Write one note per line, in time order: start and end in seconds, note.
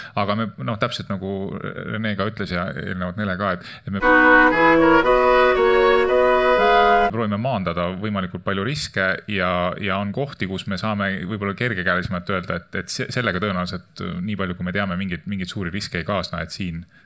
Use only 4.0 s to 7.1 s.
4.00 4.51 B3
4.00 4.54 D#4
4.00 4.50 F#4
4.00 4.77 B4
4.50 5.01 E3
4.50 5.02 E4
4.50 4.76 G#4
4.77 5.03 A#4
4.77 5.02 C#5
5.01 5.53 B3
5.01 6.56 F#4
5.01 5.55 B4
5.01 5.55 D#5
5.55 6.08 A#3
5.55 6.06 C#5
5.55 6.07 C#5
6.07 6.57 B3
6.07 7.10 B4
6.07 6.58 D#5
6.56 7.09 G#3
6.56 7.08 G#4
6.56 7.10 F5